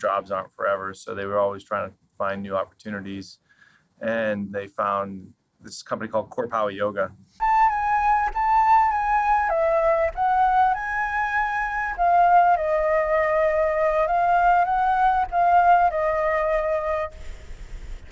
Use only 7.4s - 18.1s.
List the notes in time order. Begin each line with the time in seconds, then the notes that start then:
7.40 A5
7.69 G#5
8.34 A5
8.90 G#5
9.49 E5
10.15 F#5
10.73 G#5
11.96 F5
12.56 D#5
14.07 F5
14.64 F#5
15.31 F5
15.90 D#5